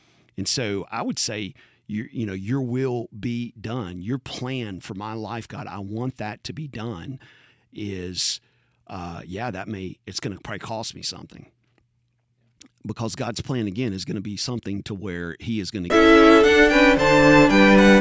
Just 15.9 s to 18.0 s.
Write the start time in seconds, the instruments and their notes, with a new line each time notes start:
15.90 cello C#4, viola E4, violin A4 E5
16.43 viola D4, cello D4, violin F#5
16.69 viola C#4, violin B4 G5
16.96 cello D3, viola D4, violin C5 A5
17.49 cello G3, violin B4 G5
17.78 violin F#5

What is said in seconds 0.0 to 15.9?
And so I would say, you, you know, your will be done. Your plan for my life, God, I want that to be done. Is, uh, yeah, that may it's going to probably cost me something because God's plan again is going to be something to where He is going to